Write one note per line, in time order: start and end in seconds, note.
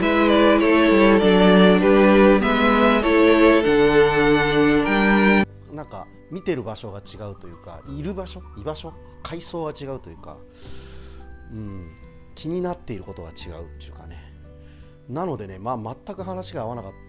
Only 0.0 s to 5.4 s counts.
0.00 0.61 G#3
0.00 1.21 E4
0.00 0.61 B4
0.00 0.28 E5
0.28 0.58 D5
0.59 0.90 A3
0.59 1.81 A4
0.59 1.19 C#5
0.90 1.21 G3
1.19 1.81 F#3
1.19 2.40 D4
1.19 1.80 D5
1.80 2.42 G3
1.80 2.41 G4
1.80 2.41 B4
2.40 3.04 G#3
2.40 3.00 B3
2.40 3.01 B4
2.40 3.02 E5
3.01 3.64 A3
3.01 3.63 E4
3.01 4.82 A4
3.01 3.62 C#5
3.63 4.86 D3
3.63 5.44 D4
3.63 4.84 F#5
4.82 5.44 G3
4.82 5.43 A#4
4.82 5.44 G5